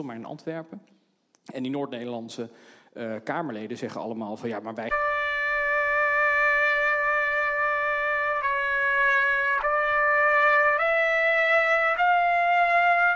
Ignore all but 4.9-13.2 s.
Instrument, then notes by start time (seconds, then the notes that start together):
trumpet
4.90 D5
8.41 C#5
9.62 D5
10.78 E5
11.97 F5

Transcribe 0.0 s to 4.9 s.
maar in Antwerpen. En die Noord-Nederlandse uh, Kamerleden zeggen allemaal van ja, maar wij